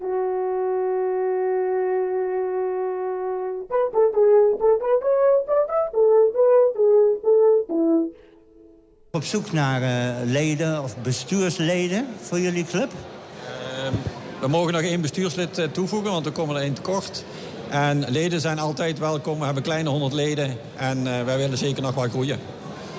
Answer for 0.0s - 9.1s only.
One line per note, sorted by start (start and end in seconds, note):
0.00 3.67 F#4
3.69 3.92 B4
3.93 4.13 A4
4.13 4.58 G#4
4.60 4.80 A4
4.80 5.01 B4
5.01 5.45 C#5
5.47 5.68 D5
5.68 5.91 E5
5.93 6.34 A4
6.34 6.75 B4
6.75 7.19 G#4
7.23 7.67 A4
7.69 8.13 E4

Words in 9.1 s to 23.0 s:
op zoek naar leden of bestuursleden voor jullie club? Ehm, we mogen nog één bestuurslid toevoegen, want we komen er één tekort. En leden zijn altijd welkom. We hebben kleine 100 leden en wij willen zeker nog wel groeien.